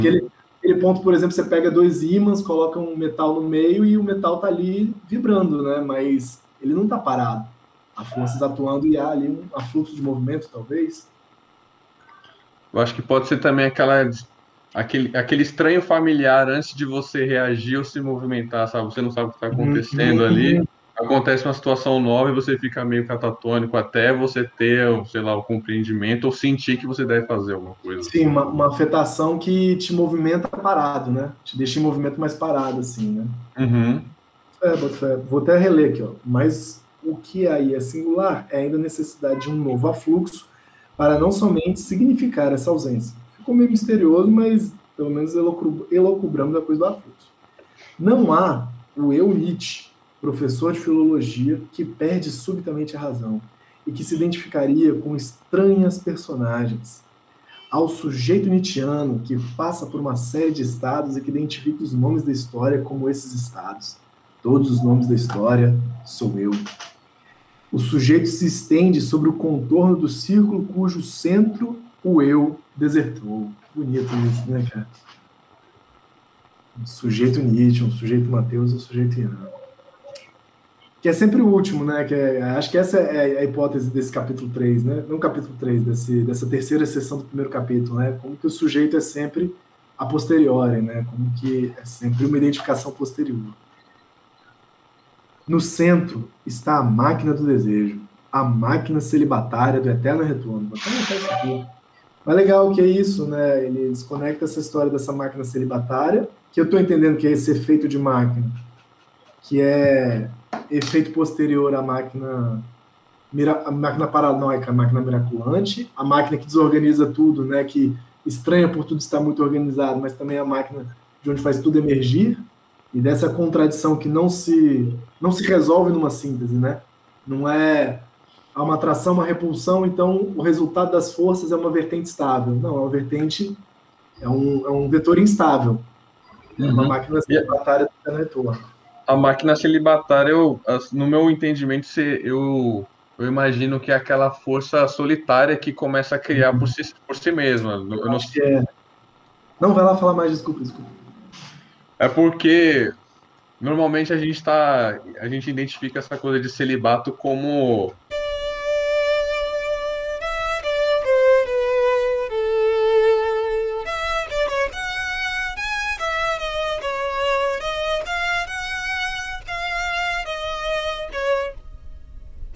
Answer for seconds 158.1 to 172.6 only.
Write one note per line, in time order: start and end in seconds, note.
158.11 160.20 D5
160.20 160.62 E5
160.63 161.04 D5
161.04 161.45 C5
161.45 162.29 B4
162.29 163.85 A4
163.85 164.27 E5
164.30 164.48 D5
164.48 164.69 C#5
164.73 165.56 F#5
165.56 165.98 G#5
165.99 166.39 E5
166.39 166.81 D#5
166.81 167.60 C#5
167.60 168.02 D#5
168.06 168.46 F5
168.46 169.41 F#5
169.47 170.25 F5
170.25 171.09 D#5
171.12 171.54 C#5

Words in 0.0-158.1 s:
Aquele, aquele ponto, por exemplo, você pega dois ímãs, coloca um metal no meio e o metal tá ali vibrando, né? Mas ele não tá parado. Há forças atuando e há ali um afluxo de movimento, talvez. Eu acho que pode ser também aquela aquele, aquele estranho familiar antes de você reagir ou se movimentar, sabe? Você não sabe o que está acontecendo uhum. ali acontece uma situação nova e você fica meio catatônico até você ter, sei lá, o compreendimento ou sentir que você deve fazer alguma coisa. Sim, uma, uma afetação que te movimenta parado, né? Te deixa em movimento mais parado, assim, né? Uhum. É, vou até reler aqui, ó. Mas o que aí é singular é ainda a necessidade de um novo afluxo para não somente significar essa ausência. Ficou meio misterioso, mas pelo menos elocubramos a coisa do afluxo. Não há o eu Nietzsche professor de filologia que perde subitamente a razão e que se identificaria com estranhas personagens. Ao sujeito nietzschiano que passa por uma série de estados e que identifica os nomes da história como esses estados. Todos os nomes da história sou eu. O sujeito se estende sobre o contorno do círculo cujo centro o eu desertou. Bonito isso, né, cara? Um sujeito Nietzsche, um sujeito Mateus, um sujeito Ian que é sempre o último, né? Que é, acho que essa é a hipótese desse capítulo 3, né? Não capítulo 3, desse, dessa terceira sessão do primeiro capítulo, né? Como que o sujeito é sempre a posteriori, né? Como que é sempre uma identificação posterior. No centro está a máquina do desejo, a máquina celibatária do eterno retorno. Mas legal que é isso, né? Ele desconecta essa história dessa máquina celibatária, que eu estou entendendo que é esse efeito de máquina, que é efeito posterior à máquina a máquina paranoica, a máquina miraculante, a máquina que desorganiza tudo, né, que estranha por tudo estar muito organizado, mas também a máquina de onde faz tudo emergir, e dessa contradição que não se não se resolve numa síntese, né? Não é há uma atração, uma repulsão, então o resultado das forças é uma vertente estável. Não, é uma vertente, é um, é um vetor instável. É uma Uhum. máquina celibatária do retorno. A máquina celibatária, eu, no meu entendimento, eu, eu imagino que é aquela força solitária que começa a criar por si, por si mesma. Eu não Acho que é. Não, vai lá falar mais, desculpa, desculpa. É porque normalmente a gente tá, a gente identifica essa coisa de celibato como